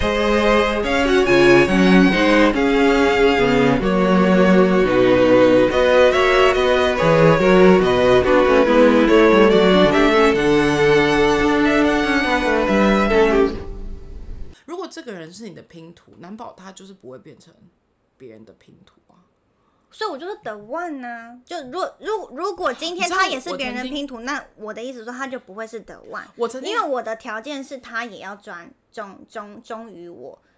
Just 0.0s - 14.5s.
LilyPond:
<<
  \new Staff \with { instrumentName = "violin" } { \time 4/4 \tempo 4 = 142 dis''2 f''8 fis''8 gis''4 | fis''2 f''2~ | f''4 cis''2~ cis''8 b'8~ | b'4. dis''4 e''4 dis''8~ |
dis''8 cis''2 dis''4 b'8~ | b'4. cis''4 d''4 e''8~ | e''8 fis''2. e''8 | fis''2 e''2 | }
  \new Staff \with { instrumentName = "violin" } { \time 4/4 c''2 cis''2~ | cis''4 c''4 gis'2~ | gis'4 fis'2.~ | fis'4. b'4 cis''4 b'8~ |
b'4. ais'4 b'4 fis'8~ | fis'8 e'2 fis'4 g'8 | a'1~ | a'4 b'2 a'8 g'8 | }
  \new Staff \with { instrumentName = "viola" } { \time 4/4 gis'2~ gis'8 fis'8 f'4 | cis'4 dis'4 cis'2 | b4 ais2~ ais8 dis'8~ | dis'4. fis'2~ fis'8~ |
fis'8 gis'4 fis'2 d'8 | cis'8 b4 a4. d'4 | cis'8 d'2.~ d'8~ | d'2. cis'4 | }
  \new Staff \with { instrumentName = "cello" } { \time 4/4 gis2 cis'4 cis4 | fis4 gis4 cis'2 | cis4 fis2~ fis8 b,8~ | b,4. b4 ais4 b8~ |
b8 e4 fis4 b,4 b8 | a8 gis4 a8 g8 fis8. d16 a8~ | a8 d2~ d8 d'4~ | d'8 cis'8 b8 a8 g4 a4 | }
>>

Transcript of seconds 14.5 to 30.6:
如果这个人是你的拼图，难保他就是不会变成别人的拼图啊。所以我就是 the one 呢。就如如如果今天他也是别人的拼图，那我的意思说他就不会是 the one。我因为我的条件是他也要专忠忠忠于我。